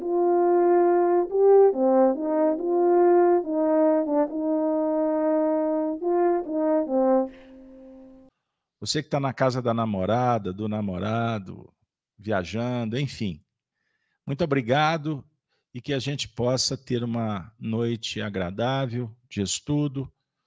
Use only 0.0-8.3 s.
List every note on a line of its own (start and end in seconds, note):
0.00 1.29 F4
1.30 1.73 G4
1.73 2.14 C4
2.14 2.57 D#4
2.58 3.43 F4
3.43 4.06 D#4
4.06 4.27 D4
4.30 6.01 D#4
6.01 6.44 F4
6.46 6.86 D#4
6.86 7.29 C4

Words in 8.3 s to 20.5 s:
você que está na casa da namorada, do namorado, viajando, enfim. Muito obrigado e que a gente possa ter uma noite agradável de estudo,